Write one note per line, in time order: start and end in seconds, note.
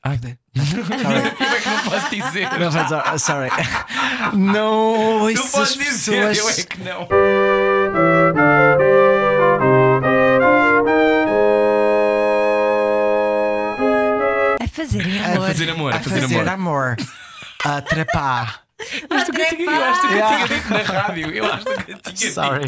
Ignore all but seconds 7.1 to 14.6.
7.10 7.92 G3
7.10 8.34 G4
7.10 7.92 B4
7.10 7.92 D5
7.93 8.33 E3
7.93 8.35 C#5
7.93 8.35 E5
8.33 8.75 D3
8.33 8.76 A4
8.33 8.57 D5
8.33 8.78 F5
8.57 9.19 C5
8.77 9.60 G3
8.77 9.39 G4
8.77 9.59 D5
9.19 9.59 B4
9.39 9.59 F4
9.59 10.02 C3
9.59 10.01 D#4
9.59 10.01 G4
9.59 10.01 C5
10.01 10.44 C4
10.01 10.42 G4
10.01 10.62 C5
10.01 10.39 D#5
10.39 10.85 D4
10.39 10.84 F4
10.39 10.81 F5
10.62 11.24 A#4
10.85 11.27 D#4
10.85 13.77 D#4
10.85 11.26 G5
11.26 13.77 G#3
11.26 13.77 C5
11.26 14.17 G#5
13.77 14.17 C4
13.77 14.57 G#4
13.77 14.19 D#5
14.17 14.57 C#4
14.17 14.57 C#5
14.17 14.57 E5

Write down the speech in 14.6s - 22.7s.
A fazerem A amor. fazer amor, a fazer amor. amor. A trepar. Mas tu que tinha, eu acho que eu tinha dito na rádio. Eu acho que eu tinha Sorry.